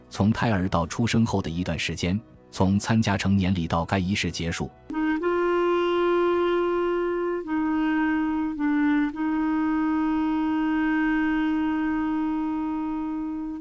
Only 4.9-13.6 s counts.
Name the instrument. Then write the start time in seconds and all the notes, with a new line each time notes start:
clarinet
4.90 D#4
5.20 F4
7.44 D#4
8.55 D4
9.12 D#4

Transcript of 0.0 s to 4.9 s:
从胎儿到出生后的一段时间，从参加成年礼到该仪式结束，